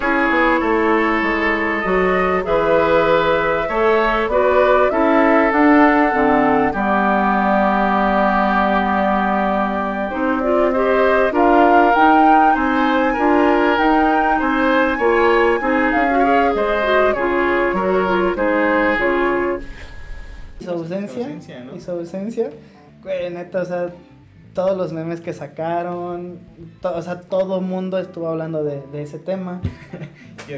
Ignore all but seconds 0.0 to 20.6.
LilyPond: <<
  \new Staff \with { instrumentName = "flute" } { \time 4/4 \tempo 4 = 98 cis''2. dis''4 | e''2. d''4 | e''4 fis''2 d''4~ | d''1~ |
d''8 c''8 d''8 dis''4 f''4 g''8~ | g''8 gis''2 g''4 gis''8~ | gis''2 f''4 dis''4 | cis''2 c''4 cis''4 | }
  \new Staff \with { instrumentName = "oboe" } { \time 4/4 gis'4 a'2. | b'2 cis''4 b'4 | a'2. g'4~ | g'1~ |
g'4. c''4 ais'4.~ | ais'8 c''4 ais'2 c''8~ | c''8 cis''4 gis'4 cis''8 c''4 | gis'4 ais'4 gis'2 | }
  \new Staff \with { instrumentName = "clarinet" } { \time 4/4 e'2. fis'4 | gis'2 a'4 fis'4 | e'4 d'4 c'4 b4~ | b1~ |
b8 dis'8 f'8 g'4 f'4 dis'8~ | dis'4. f'4 dis'4.~ | dis'8 f'4 dis'8. fis'16 gis'4 fis'8 | f'4 fis'8 f'8 dis'4 f'4 | }
  \new Staff \with { instrumentName = "bassoon" } { \time 4/4 cis'8 b8 a4 gis4 fis4 | e2 a4 b4 | cis'4 d'4 d4 g4~ | g1~ |
g8 c'2 d'4 dis'8~ | dis'8 c'4 d'4 dis'4 c'8~ | c'8 ais4 c'8 cis'4 gis4 | cis4 fis4 gis4 cis4 | }
>>